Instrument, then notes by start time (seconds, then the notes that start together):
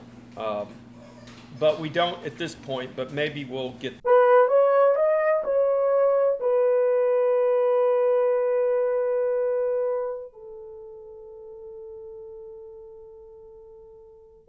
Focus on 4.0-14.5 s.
horn
4.04 B4
4.48 C#5
4.95 D#5
5.44 C#5
6.40 B4
10.32 A4